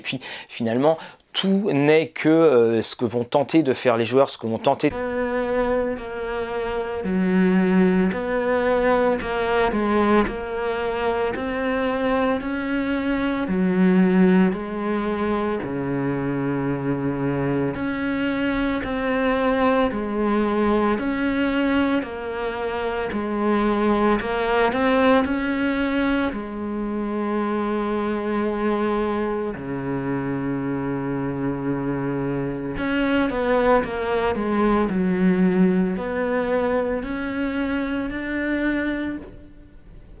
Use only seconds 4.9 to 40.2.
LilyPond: \new Staff \with { instrumentName = "cello" } { \time 4/4 \tempo 4 = 56 b4 ais4 fis4 b4 | ais8 gis8 ais4 c'4 cis'4 | fis4 gis4 cis2 | cis'4 c'4 gis4 cis'4 |
ais4 gis4 ais8 c'8 cis'4 | gis2. cis4~ | cis2 cis'8 b8 ais8 gis8 | fis4 b4 cis'4 d'4 | }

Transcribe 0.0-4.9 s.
Et puis finalement, tout n'est que ce que vont tenter de faire les joueurs, ce que vont tenter